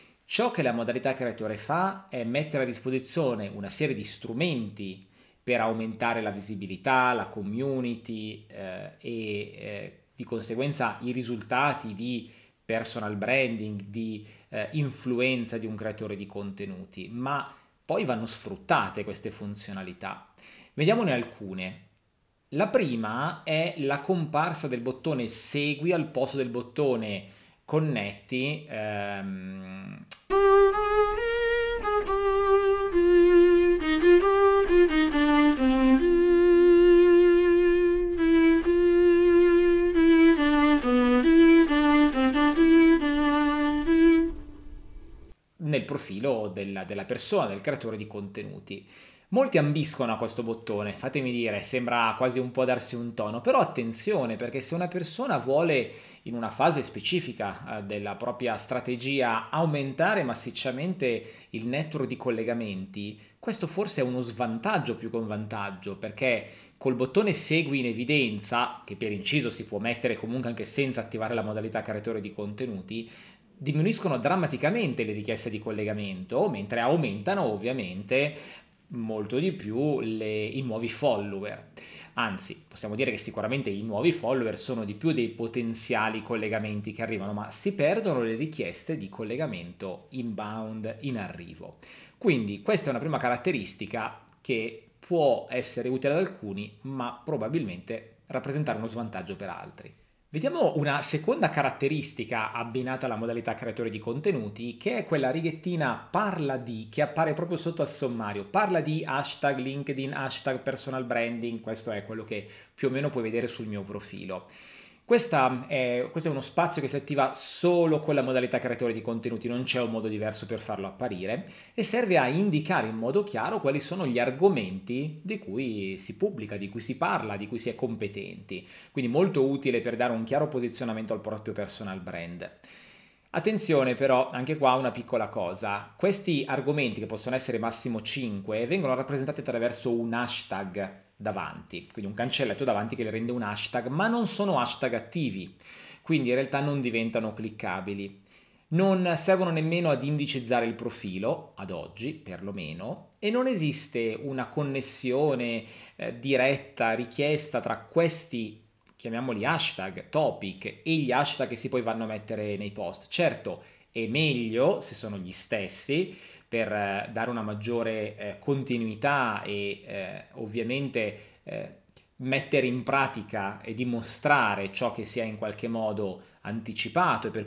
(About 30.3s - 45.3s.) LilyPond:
\new Staff \with { instrumentName = "viola" } { \time 4/4 \tempo 4 = 137 g'4 gis'4 ais'4. gis'8 | g'2 f'2 | dis'8 f'8 g'4 f'8 dis'8 d'4 | c'4 f'2.~ |
f'2 e'4 f'4~ | f'2 e'4 d'4 | b4 e'4 d'4 c'8 d'8 | e'4 d'2 e'4 | }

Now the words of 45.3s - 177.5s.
nel profilo della, della persona, del creatore di contenuti. Molti ambiscono a questo bottone, fatemi dire, sembra quasi un po' darsi un tono, però attenzione perché se una persona vuole in una fase specifica eh, della propria strategia aumentare massicciamente il network di collegamenti, questo forse è uno svantaggio più che un vantaggio perché col bottone segui in evidenza, che per inciso si può mettere comunque anche senza attivare la modalità creatore di contenuti, diminuiscono drammaticamente le richieste di collegamento, mentre aumentano ovviamente molto di più le, i nuovi follower. Anzi, possiamo dire che sicuramente i nuovi follower sono di più dei potenziali collegamenti che arrivano, ma si perdono le richieste di collegamento inbound in arrivo. Quindi questa è una prima caratteristica che può essere utile ad alcuni, ma probabilmente rappresentare uno svantaggio per altri. Vediamo una seconda caratteristica abbinata alla modalità creatore di contenuti, che è quella righettina parla di, che appare proprio sotto al sommario. Parla di hashtag LinkedIn, hashtag personal branding, questo è quello che più o meno puoi vedere sul mio profilo. È, questo è uno spazio che si attiva solo con la modalità creatore di contenuti, non c'è un modo diverso per farlo apparire e serve a indicare in modo chiaro quali sono gli argomenti di cui si pubblica, di cui si parla, di cui si è competenti. Quindi molto utile per dare un chiaro posizionamento al proprio personal brand. Attenzione però, anche qua una piccola cosa, questi argomenti che possono essere massimo 5 vengono rappresentati attraverso un hashtag davanti, quindi un cancelletto davanti che le rende un hashtag, ma non sono hashtag attivi, quindi in realtà non diventano cliccabili. Non servono nemmeno ad indicizzare il profilo, ad oggi perlomeno, e non esiste una connessione eh, diretta richiesta tra questi chiamiamoli hashtag, topic e gli hashtag che si poi vanno a mettere nei post. Certo, è meglio se sono gli stessi per eh, dare una maggiore eh, continuità e eh, ovviamente eh, mettere in pratica e dimostrare ciò che si è in qualche modo anticipato e per